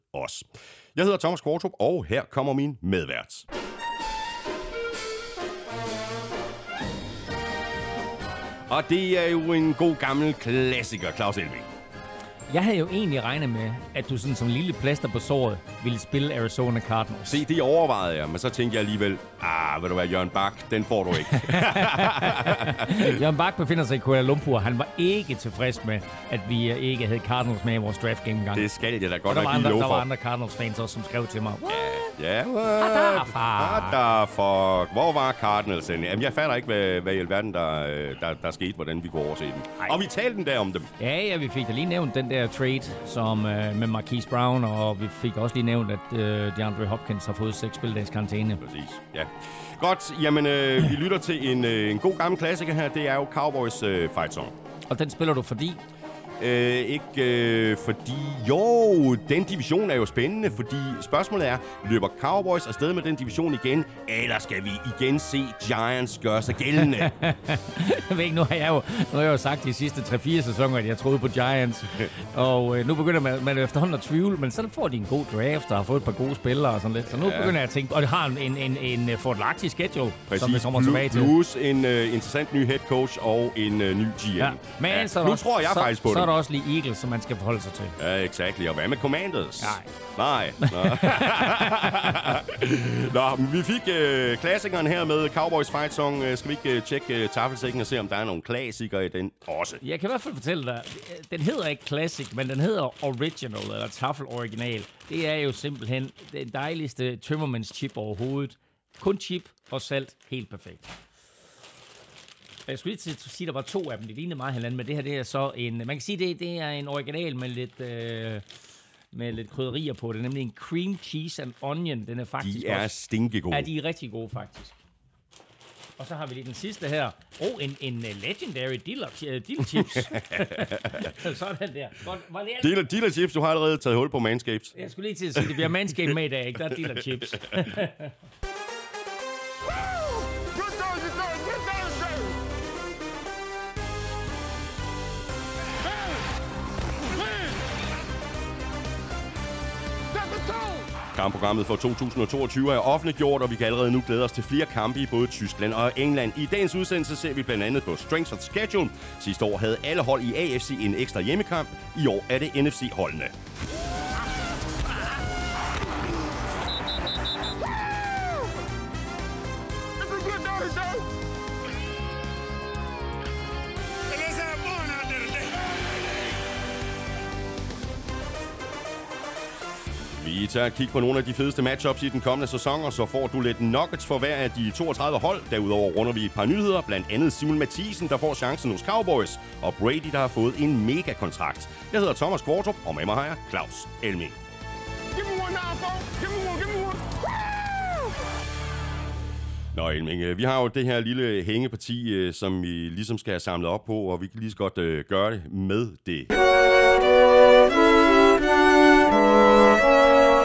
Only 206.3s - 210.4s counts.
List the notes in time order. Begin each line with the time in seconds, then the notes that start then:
206.30 A#3 F#4 C#5 F#5
206.98 B3 B4 D5
207.68 C#4 E4 A4 E5
208.05 G4
208.38 D4 F#4 F#5
209.10 G#3 B4 E5
209.77 A#3 C#4 C#5